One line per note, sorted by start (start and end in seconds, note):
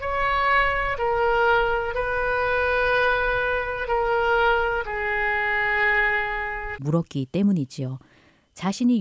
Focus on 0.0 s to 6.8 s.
0.00 0.97 C#5
0.98 1.94 A#4
1.94 3.87 B4
3.87 4.84 A#4
4.85 6.78 G#4